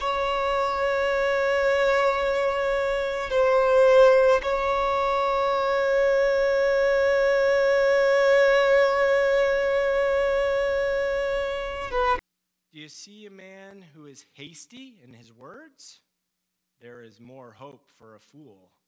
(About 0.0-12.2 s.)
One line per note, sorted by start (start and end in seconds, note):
0.00 3.30 C#5
3.30 4.41 C5
4.42 11.90 C#5
11.90 12.18 B4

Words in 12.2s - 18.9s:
Do you see a man who is hasty in his words? There is more hope for a fool